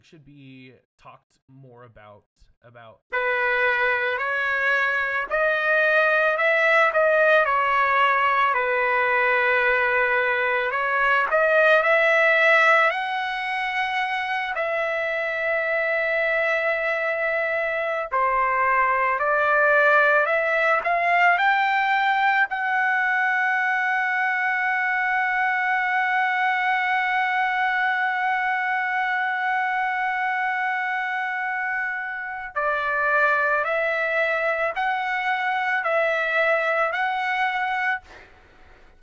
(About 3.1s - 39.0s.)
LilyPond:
\new Staff \with { instrumentName = "trumpet" } { \time 4/4 \tempo 4 = 55 b'4 cis''4 dis''4 e''8 dis''8 | cis''4 b'2 cis''8 dis''8 | e''4 fis''4. e''4.~ | e''4.~ e''16 c''4 d''4 e''16~ |
e''16 f''8 g''4 fis''2~ fis''16~ | fis''1~ | fis''2. d''4 | e''4 fis''4 e''4 fis''4 | }